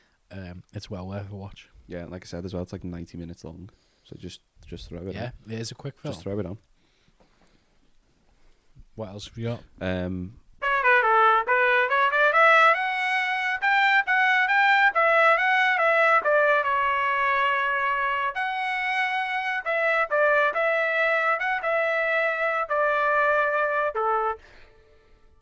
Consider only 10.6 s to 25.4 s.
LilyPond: \new Staff \with { instrumentName = "trumpet" } { \time 4/4 \tempo 4 = 139 cis''8 b'8 a'4 b'4 cis''8 d''8 | e''4 fis''2 g''4 | fis''4 g''4 e''4 fis''4 | e''4 d''4 cis''2~ |
cis''2 fis''2~ | fis''4 e''4 d''4 e''4~ | e''4 fis''8 e''2~ e''8 | d''2. a'4 | }